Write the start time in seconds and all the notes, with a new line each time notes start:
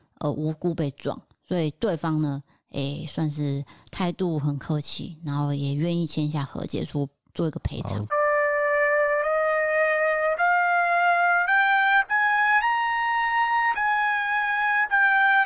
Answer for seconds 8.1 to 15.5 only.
8.10 D5
9.23 D#5
10.37 F5
11.47 G5
12.08 G#5
12.61 A#5
13.75 G#5
14.89 G5